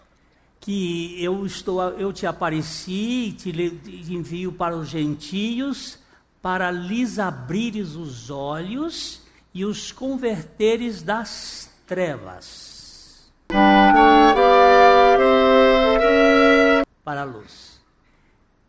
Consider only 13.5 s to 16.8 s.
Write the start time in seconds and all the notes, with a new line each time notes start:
13.50 G3 D4 B4 G5
13.91 A3 C#5
14.33 B3 G4 D5 F5
15.16 C4 C5 E5
15.82 A4
15.99 C#4 A#4 E5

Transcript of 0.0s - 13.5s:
que eu estou, eu te apareci, te envio para os gentios para lhes abrires os olhos e os converteres das trevas